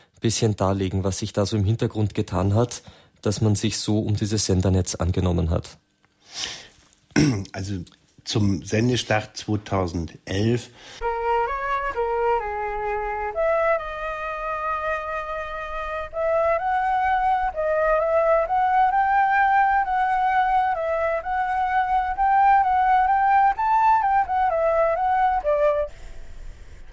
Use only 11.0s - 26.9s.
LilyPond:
\new Staff \with { instrumentName = "flute" } { \time 4/4 \tempo 4 = 129 ais'4 cis''4 ais'4 gis'4~ | gis'4 e''4 dis''2~ | dis''2. e''4 | fis''2 dis''4 e''4 |
fis''4 g''2 fis''4~ | fis''4 e''4 fis''2 | g''4 fis''4 g''4 a''4 | g''8 fis''8 e''4 fis''4 d''4 | }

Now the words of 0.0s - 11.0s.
bisschen darlegen, was sich da so im Hintergrund getan hat, dass man sich so um dieses Sendernetz angenommen hat? Also zum Sendestart 2011,